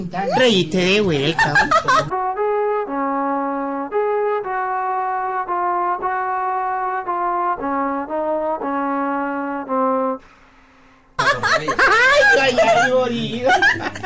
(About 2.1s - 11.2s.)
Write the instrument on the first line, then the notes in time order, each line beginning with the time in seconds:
trombone
2.10 F#4
2.36 G#4
2.86 C#4
3.91 G#4
4.43 F#4
5.47 F4
6.01 F#4
7.05 F4
7.60 C#4
8.08 D#4
8.62 C#4
9.66 C4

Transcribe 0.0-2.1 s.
Reíste de vuelta.